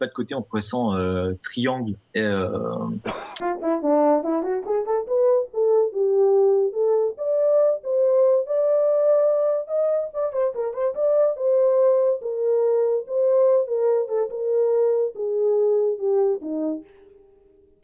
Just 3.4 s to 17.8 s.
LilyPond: \new Staff \with { instrumentName = "horn" } { \time 4/4 \tempo 4 = 143 f'8 e'8 d'4 e'8 fis'8 gis'8 a'8 | b'4 a'4 g'2 | a'4 d''4. c''4. | d''2. dis''4 |
d''8 c''8 ais'8 c''8 d''4 c''4~ | c''4 ais'2 c''4~ | c''8 ais'4 a'8 ais'2 | gis'2 g'4 dis'4 | }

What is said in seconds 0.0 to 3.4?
pas de côté en pressant euh, triangle et, euh,